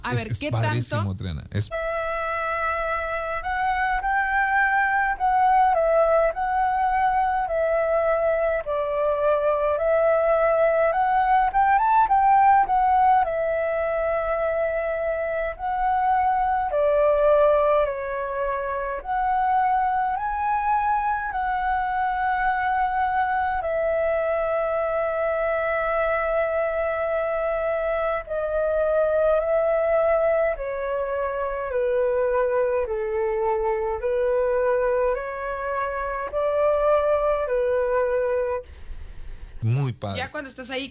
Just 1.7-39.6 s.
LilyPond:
\new Staff \with { instrumentName = "flute" } { \time 4/4 \tempo 4 = 52 e''4. fis''8 g''4 fis''8 e''8 | fis''4 e''4 d''4 e''4 | fis''8 g''16 a''16 g''8 fis''8 e''2 | fis''4 d''4 cis''4 fis''4 |
gis''4 fis''2 e''4~ | e''2. dis''4 | e''4 cis''4 b'4 a'4 | b'4 cis''4 d''4 b'4 | }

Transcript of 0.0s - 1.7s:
A ver, ¿qué tanto? Es